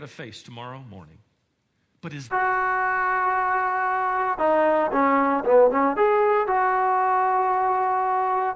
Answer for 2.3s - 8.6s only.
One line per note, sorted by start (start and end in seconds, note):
2.31 4.38 F#4
4.38 4.90 D#4
4.92 5.44 C#4
5.44 5.70 B3
5.70 5.96 C#4
5.96 6.47 G#4
6.47 8.56 F#4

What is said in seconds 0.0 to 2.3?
to face tomorrow morning. But is